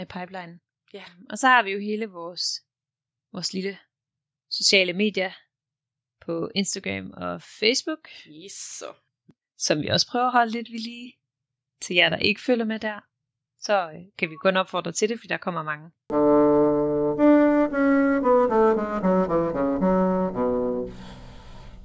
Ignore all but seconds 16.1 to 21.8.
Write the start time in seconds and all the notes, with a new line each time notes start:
16.10 D3
17.16 D4
17.71 C#4
18.22 B3
18.49 A3
18.75 G#3
19.02 F#3
19.27 E3
19.53 C#3
19.80 F#3
20.32 B2